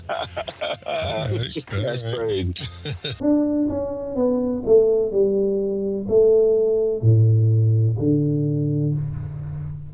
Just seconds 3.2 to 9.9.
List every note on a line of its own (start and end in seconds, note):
3.20 3.68 D4
3.68 4.15 C#4
4.15 4.63 B3
4.65 5.11 A3
5.11 6.07 G3
6.08 7.02 A3
7.02 7.97 A2
7.98 8.94 D3